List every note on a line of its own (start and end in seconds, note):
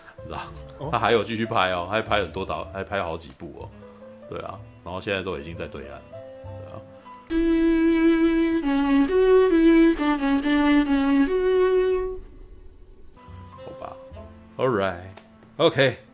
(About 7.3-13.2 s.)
7.30 8.62 E4
8.62 9.06 C#4
9.08 9.50 F#4
9.50 9.94 E4
9.99 10.19 D4
10.19 10.41 C#4
10.43 10.86 D4
10.86 11.27 C#4
11.27 12.15 F#4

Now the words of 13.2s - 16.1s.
好吧。All right，OK，okay，